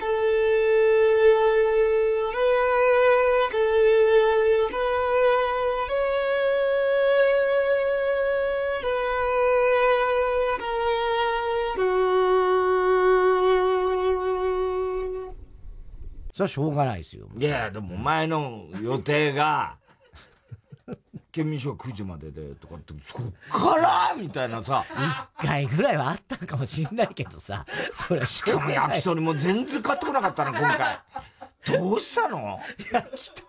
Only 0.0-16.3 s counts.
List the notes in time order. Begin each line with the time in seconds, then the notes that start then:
0.00 A4
2.33 B4
3.52 A4
4.72 B4
5.88 C#5
8.82 B4
10.59 A#4
11.76 F#4